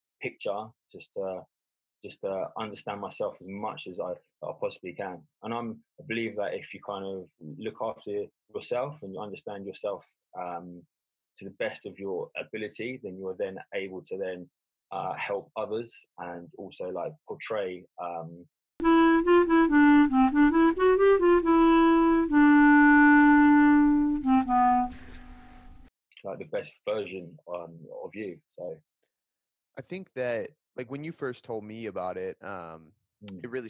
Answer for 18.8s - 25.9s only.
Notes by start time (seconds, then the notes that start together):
18.80 E4
19.23 F4
19.46 E4
19.68 D4
20.08 C4
20.31 D4
20.50 E4
20.76 F#4
20.97 G4
21.19 F4
21.42 E4
22.27 D4
24.21 C4
24.45 B3